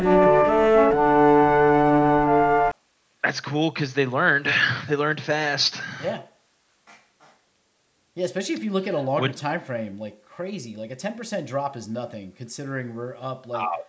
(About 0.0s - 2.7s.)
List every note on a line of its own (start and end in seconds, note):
0.00 0.23 F#3
0.00 0.68 D4
0.00 0.45 F#4
0.00 0.48 D5
0.24 0.44 D3
0.44 0.90 A3
0.44 2.72 A4
0.44 0.91 E5
0.72 0.92 C#4
0.91 2.72 D3
0.91 2.72 D4
0.91 2.26 F#5
2.26 2.71 F5